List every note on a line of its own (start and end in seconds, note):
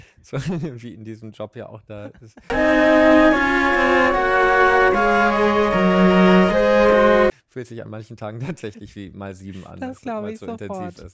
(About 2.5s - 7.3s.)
2.50 3.30 C4
2.50 3.33 D#4
2.50 3.31 D#5
2.50 4.11 G#5
3.31 3.74 C#4
3.31 4.12 F4
3.31 6.51 C#5
3.75 4.15 C4
4.12 4.92 A#3
4.12 4.92 F#4
4.12 4.93 F#5
4.92 5.72 G#3
4.92 5.71 G#4
4.92 5.31 F5
5.31 7.30 D#5
5.71 6.48 F#3
5.71 6.50 A#4
6.48 7.28 G#3
6.48 6.91 G#4
6.48 7.30 C5
6.92 7.30 F#4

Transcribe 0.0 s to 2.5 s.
so wie in diesem Job ja auch da. Das